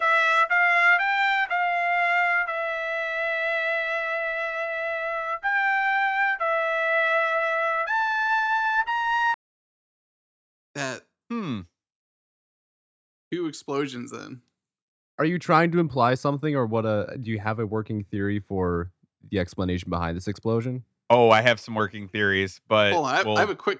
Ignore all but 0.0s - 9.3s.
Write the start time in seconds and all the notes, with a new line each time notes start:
0.00 E5
0.49 F5
0.98 G5
1.49 F5
2.46 E5
5.42 G5
6.39 E5
7.86 A5
8.86 A#5